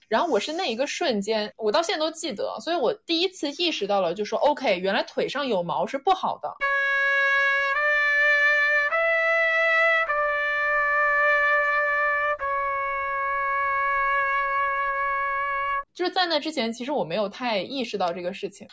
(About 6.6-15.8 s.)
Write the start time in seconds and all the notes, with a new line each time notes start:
6.60 C#5
7.74 D5
8.91 E5
10.07 D5
12.40 C#5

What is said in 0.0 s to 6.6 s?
然后我是那一个瞬间，我到现在都记得，所以我第一次意识到了，就说 OK，原来腿上有毛是不好的。